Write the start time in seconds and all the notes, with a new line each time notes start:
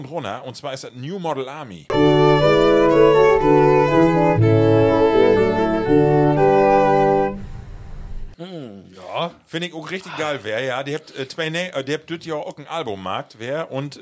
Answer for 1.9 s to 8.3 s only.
1.90 D3 F#4 A4 D5
2.40 G#3 E4 B4
2.89 A3 C#5
3.13 F#4 A4
3.27 G4
3.39 D3 F#4 B4
3.86 E4 G#4
3.93 E3
4.14 D4
4.35 A2 C#4 E4
4.41 A4
4.89 A3
5.12 G3 B3
5.35 F#3 A3 D4
5.58 E4
5.84 D3 D4 F#4
6.35 G3 G4 B4